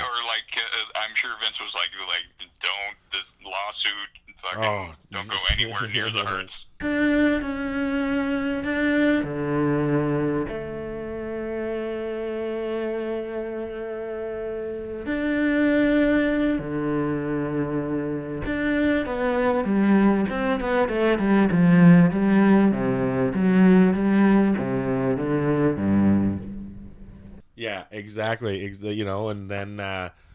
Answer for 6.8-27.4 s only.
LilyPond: \new Staff \with { instrumentName = "cello" } { \time 4/4 \tempo 4 = 98 d'4 cis'2 d'4 | d2 a2~ | a1~ | a4. d'2~ d'8 |
d2. d'4 | b4 g4 c'8 b8 a8 g8 | f4 g4 c4 fis4 | g4 c4 d4 g,4 | }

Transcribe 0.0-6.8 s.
yeah, or like uh, I'm sure Vince was like, like don't this lawsuit, fucking, Oh. don't go anywhere near the hurts.